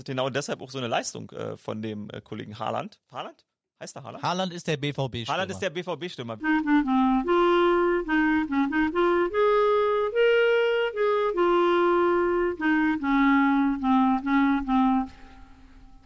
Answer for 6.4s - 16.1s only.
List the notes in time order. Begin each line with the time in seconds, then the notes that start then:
6.40 D#4
6.63 D4
6.83 C4
7.24 F4
8.04 D#4
8.48 C#4
8.68 D#4
8.92 F4
9.30 G#4
10.12 A#4
10.93 G#4
11.34 F4
12.57 D#4
12.99 C#4
13.79 C4
14.22 C#4
14.64 C4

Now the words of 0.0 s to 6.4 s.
es genau deshalb auch so eine Leistung äh, von dem äh, Kollegen Haaland. Haaland? Heißt er Haaland? Haaland ist der BVB-Stürmer. Haaland ist der BVB-Stürmer.